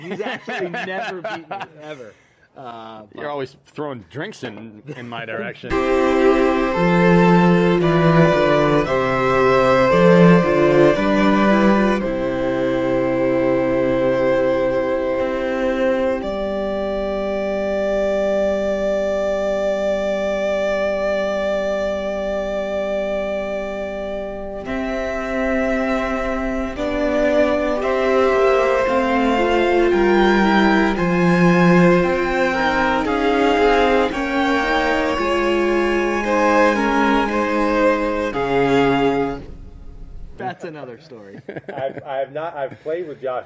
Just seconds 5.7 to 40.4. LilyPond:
<<
  \new Staff \with { instrumentName = "violin" } { \time 4/4 \tempo 4 = 57 c''2 d''4 e''4 | d''2 c''2~ | c''2 d''2~ | d''1~ |
d''2 e''2 | d''4 e''4 f''4 g''4 | gis''4 g''4 f''4 g''4 | gis''2. f''4 | }
  \new Staff \with { instrumentName = "violin" } { \time 4/4 g'4 a'4 b'4 c''4~ | c''4 b'4 g'2~ | g'1~ | g'1~ |
g'1~ | g'4 c''2 ais'4 | c''4. ais'8 gis'4 cis''4~ | cis''4 c''8 ais'8 c''4 gis'4 | }
  \new Staff \with { instrumentName = "viola" } { \time 4/4 e'4 f'2 g'4 | a'8 f'8 d'8 e'16 f'16 e'2~ | e'2 b2~ | b1~ |
b2 c'2 | d'4 g'4 c'8 f'4 e'8 | f'4. dis'4. cis'8 dis'8 | f'4 dis'8 cis'8 dis'4 cis'4 | }
  \new Staff \with { instrumentName = "cello" } { \time 4/4 c'4 f4 e8 d8 c4 | f8 d8 g4 c2~ | c4 c'4 g2~ | g1~ |
g2 c'2 | b4 c'8 ais8 a4 g4 | f4 c'4 cis'8 c'8 ais4 | gis2. cis4 | }
>>